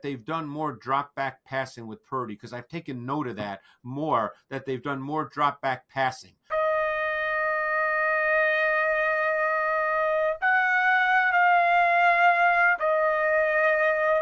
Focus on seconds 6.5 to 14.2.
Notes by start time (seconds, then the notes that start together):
6.50 D#5
10.41 F#5
11.32 F5
12.79 D#5